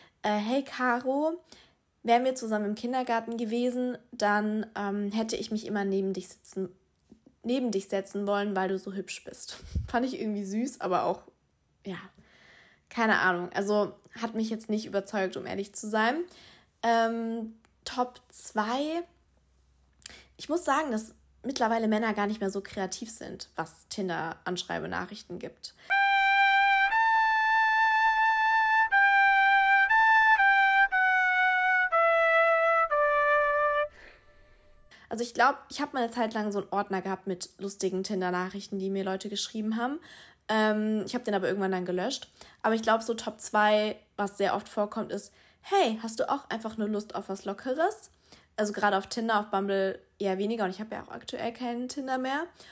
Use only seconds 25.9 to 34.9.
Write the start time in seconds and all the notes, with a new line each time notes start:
25.90 G5
26.90 A5
28.91 G5
29.89 A5
30.38 G5
30.90 F#5
31.90 E5
32.89 D5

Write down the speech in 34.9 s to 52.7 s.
Also ich glaube, ich habe mal eine Zeit lang so einen Ordner gehabt mit lustigen Tinder-Nachrichten, die mir Leute geschrieben haben. Ähm, ich habe den aber irgendwann dann gelöscht. Aber ich glaube, so Top 2, was sehr oft vorkommt, ist, hey, hast du auch einfach nur Lust auf was Lockeres? Also gerade auf Tinder, auf Bumble eher weniger und ich habe ja auch aktuell keinen Tinder mehr.